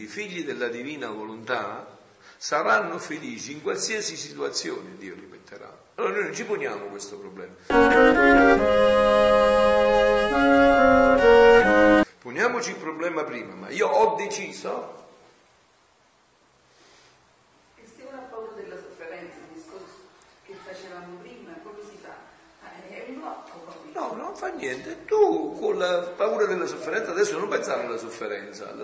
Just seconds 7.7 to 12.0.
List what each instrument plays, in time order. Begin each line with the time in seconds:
7.70 bassoon A#3, cello C#4, horn A#4, clarinet F#5
7.93 bassoon C4, cello D#4
8.13 bassoon C#4, cello F4, horn G#4, clarinet F5
8.37 cello G4, horn A#4
8.56 bassoon G#3, cello G#4, horn C5, clarinet D#5
10.29 bassoon C#4, horn C#5, clarinet F5
10.76 bassoon C4
11.17 bassoon A#3, cello A#4, clarinet F#5
11.61 bassoon G#3, cello D#4, horn C5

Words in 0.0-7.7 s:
I figli della divina volontà saranno felici in qualsiasi situazione Dio li metterà. Allora noi non ci poniamo questo problema,